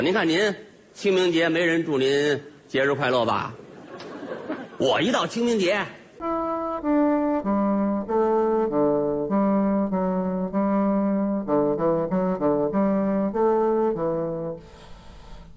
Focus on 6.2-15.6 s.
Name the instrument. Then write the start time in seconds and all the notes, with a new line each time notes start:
bassoon
6.20 E4
6.82 D4
7.43 G3
8.07 A3
8.69 D3
9.28 G3
9.90 F#3
10.51 G3
11.46 D3
11.76 E3
12.10 F#3
12.38 D3
12.72 G3
13.32 A3
13.94 E3